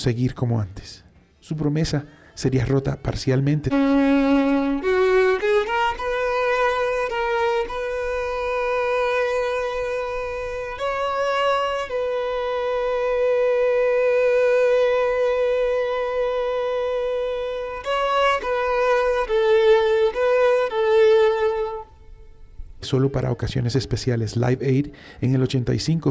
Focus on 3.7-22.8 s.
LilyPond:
\new Staff \with { instrumentName = "violin" } { \time 4/4 \tempo 4 = 106 cis'2 fis'4 gis'8 ais'8 | b'2 ais'4 b'4~ | b'1~ | b'8 cis''2 b'4.~ |
b'1~ | b'1~ | b'4 cis''4 b'4. a'8~ | a'4 b'4 a'2 | }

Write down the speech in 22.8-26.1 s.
solo para ocasiones especiales Live Aid en el 85